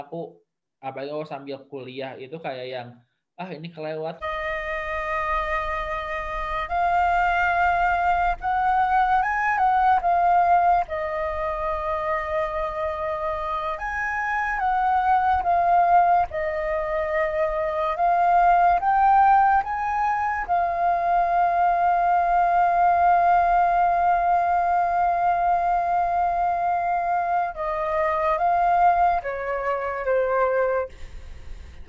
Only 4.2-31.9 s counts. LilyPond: \new Staff \with { instrumentName = "flute" } { \time 4/4 \tempo 4 = 72 dis''2. f''4~ | f''4 fis''4 gis''8 fis''8 f''4 | dis''2.~ dis''8 gis''8~ | gis''8 fis''4 f''4 dis''4.~ |
dis''8 f''4 g''4 gis''4 f''8~ | f''1~ | f''1 | dis''4 f''4 cis''4 c''4 | }